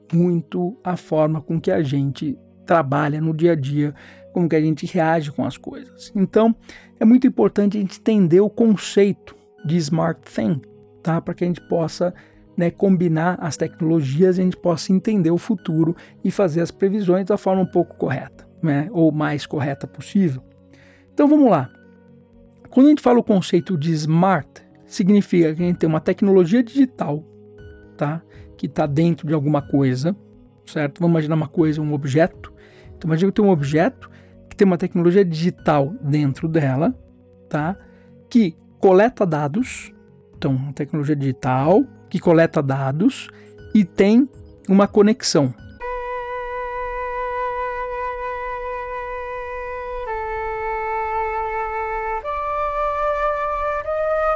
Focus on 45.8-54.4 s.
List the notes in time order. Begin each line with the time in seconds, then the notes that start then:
45.80 B4
50.06 A4
52.23 D5
53.84 D#5